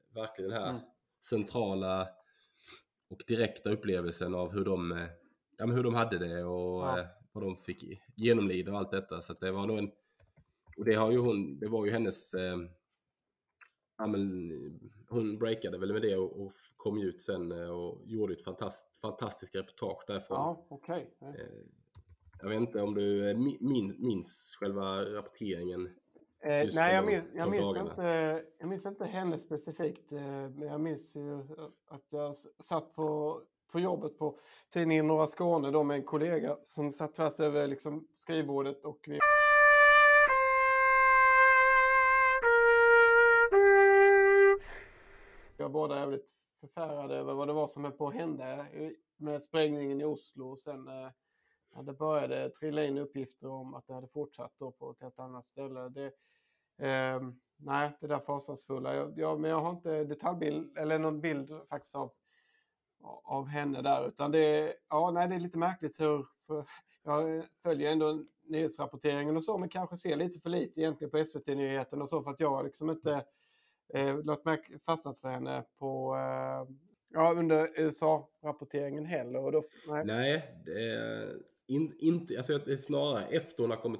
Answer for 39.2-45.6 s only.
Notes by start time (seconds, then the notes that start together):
39.20 D5
40.28 C5
42.42 A#4
43.52 G4